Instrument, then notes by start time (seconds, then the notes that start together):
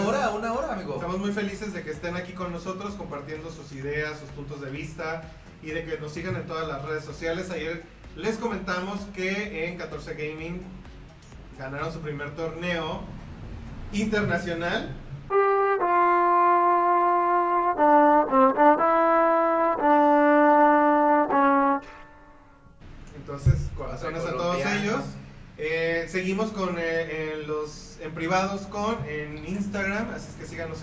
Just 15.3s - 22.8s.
trombone
15.30 G4
15.80 F4
17.77 D4
18.29 C4
18.55 D4
18.78 E4
19.79 D4
21.30 C#4